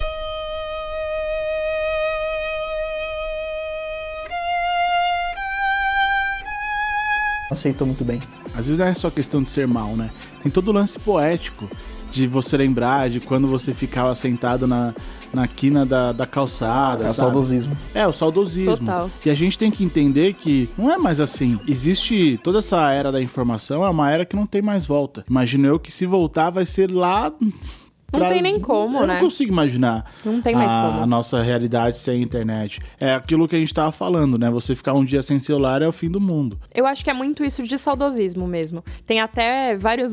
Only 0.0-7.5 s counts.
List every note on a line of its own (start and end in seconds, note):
0.00 4.29 D#5
4.30 5.35 F5
5.35 6.42 G5
6.45 7.50 G#5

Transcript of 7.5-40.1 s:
aceitou muito bem? Às vezes não é só questão de ser mal, né? Tem todo o lance poético de você lembrar de quando você ficava sentado na, na quina da, da calçada. É o saudosismo. É, o saudosismo. Total. E a gente tem que entender que não é mais assim. Existe toda essa era da informação, é uma era que não tem mais volta. Imagino eu que se voltar vai ser lá não pra... tem nem como, eu né? não consigo imaginar não tem mais a, como. a nossa realidade sem internet. É aquilo que a gente tava falando, né? Você ficar um dia sem celular é o fim do mundo. Eu acho que é muito isso de saudosismo mesmo. Tem até vários